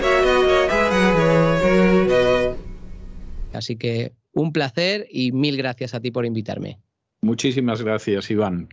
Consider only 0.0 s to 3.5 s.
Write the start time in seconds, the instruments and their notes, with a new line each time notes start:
0.00 cello A#3, viola F#4, violin C#5 E5
0.22 cello B3, violin D#5
0.45 cello A#3, violin C#5
0.68 cello G#3, viola G#4, violin B4 E5
0.90 cello F#3, violin F#5
1.14 cello E3, violin C#5
1.60 cello F#3, viola F#4, violin A#4
2.06 cello B2, violin B4 D#5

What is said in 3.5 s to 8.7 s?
Así que un placer y mil gracias a ti por invitarme. Muchísimas gracias, Iván.